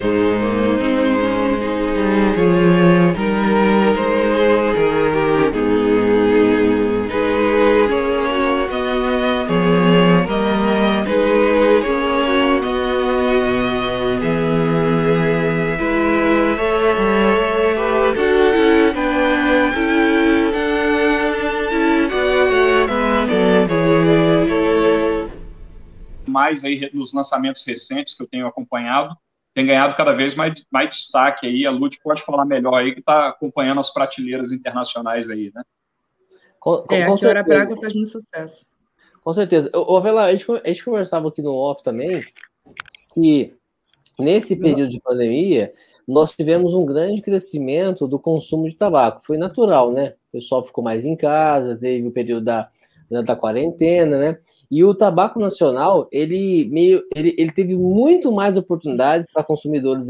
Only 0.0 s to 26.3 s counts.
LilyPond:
<<
  \new Staff \with { instrumentName = "violin" } { \time 4/4 \tempo 4 = 76 c''2. cis''4 | ais'4 c''4 ais'4 gis'4~ | gis'4 b'4 cis''4 dis''4 | cis''4 dis''4 b'4 cis''4 |
dis''2 e''2~ | e''2. fis''4 | g''2 fis''4 a''4 | fis''4 e''8 d''8 cis''8 d''8 cis''4 | }
  \new Staff \with { instrumentName = "violin" } { \time 4/4 dis'2 gis'2 | ais'4. gis'4 g'8 dis'4~ | dis'4 gis'4. fis'4. | gis'4 ais'4 gis'4. fis'8~ |
fis'2 gis'2 | b'4 cis''4. b'8 a'4 | b'4 a'2. | d''8 cis''8 b'8 a'8 gis'4 a'4 | }
  \new Staff \with { instrumentName = "viola" } { \time 4/4 gis8 ais8 c'8 cis'8 dis'4 f'4 | dis'2~ dis'8. cis'16 b4~ | b4 dis'4 cis'4 b4~ | b4 ais4 dis'4 cis'4 |
b1 | e'4 a'4. g'8 fis'8 e'8 | d'4 e'4 d'4. e'8 | fis'4 b4 e'2 | }
  \new Staff \with { instrumentName = "cello" } { \time 4/4 gis,4 gis4. g8 f4 | g4 gis4 dis4 gis,4~ | gis,4 gis4 ais4 b4 | f4 g4 gis4 ais4 |
b4 b,4 e2 | gis4 a8 g8 a4 d'8 cis'8 | b4 cis'4 d'4. cis'8 | b8 a8 gis8 fis8 e4 a4 | }
>>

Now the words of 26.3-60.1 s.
mais aí nos lançamentos recentes que eu tenho acompanhado, tem ganhado cada vez mais, mais destaque aí, a Lute pode falar melhor aí, que está acompanhando as prateleiras internacionais aí, né? Com, com, é, aqui o Arapiraca faz muito sucesso. Com certeza. Ô, Vela, a gente, a gente conversava aqui no off também, que nesse período de pandemia, nós tivemos um grande crescimento do consumo de tabaco. Foi natural, né? O pessoal ficou mais em casa, teve o período da, da quarentena, né? E o tabaco nacional, ele meio, ele, ele teve muito mais oportunidades para consumidores